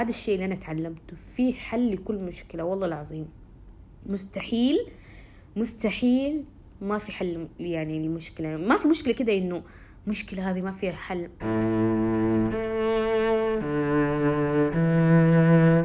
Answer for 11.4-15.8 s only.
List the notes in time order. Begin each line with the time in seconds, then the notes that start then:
11.42 A2
12.51 A3
13.61 D3
14.73 E3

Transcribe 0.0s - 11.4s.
هذا الشيء اللي أنا تعلمته. في حل لكل مشكلة والله العظيم. مستحيل مستحيل ما في حل يعني المشكلة ما في مشكلة كده إنه مشكلة هذه ما فيها حل.